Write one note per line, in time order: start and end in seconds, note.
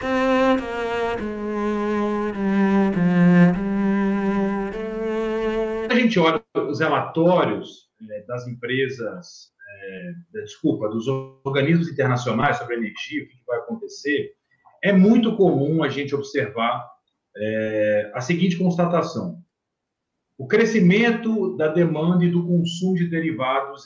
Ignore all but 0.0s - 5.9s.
0.02 0.59 C4
0.59 1.18 A#3
1.19 2.33 G#3
2.33 2.92 G3
2.95 3.53 F3
3.54 4.72 G3
4.72 5.89 A3